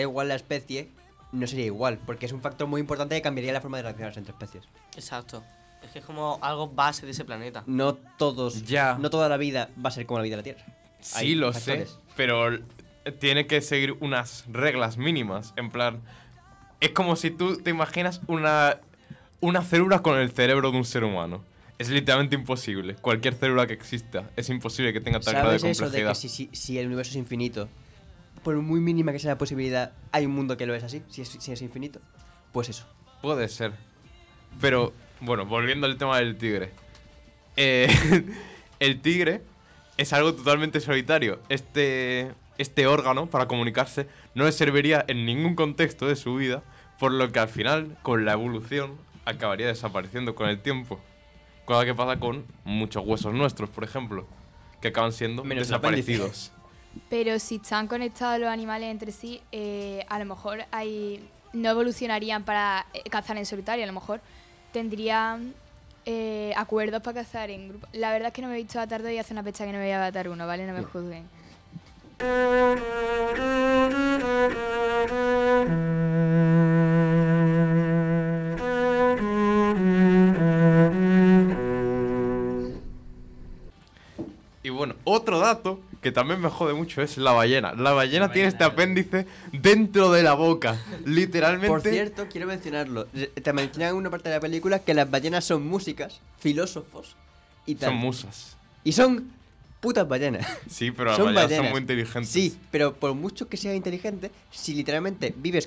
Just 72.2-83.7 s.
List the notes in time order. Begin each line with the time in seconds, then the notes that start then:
72.20 B3
72.77 A#3
73.37 C4
73.91 C#4
74.20 B3
74.52 A#3
75.08 B3
75.66 E3
78.58 B3
79.19 G#3
79.75 F#3
80.37 E3
80.91 F#3
81.54 B2